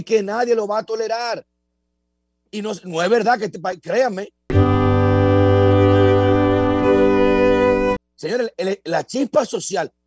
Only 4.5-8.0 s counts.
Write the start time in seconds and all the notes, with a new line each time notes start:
4.50 G2 B3 D4 G4
6.81 G3 B4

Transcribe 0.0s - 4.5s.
que nadie lo va a tolerar. Y no, es verdad que este país, créanme,